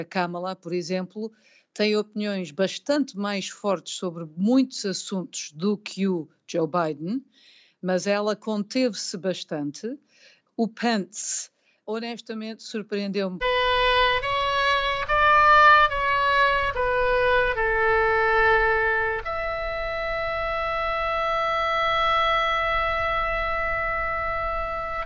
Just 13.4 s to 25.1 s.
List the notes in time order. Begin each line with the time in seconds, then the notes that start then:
13.40 B4
14.22 C#5
15.08 D5
15.89 C#5
16.74 B4
17.55 A4
19.24 E5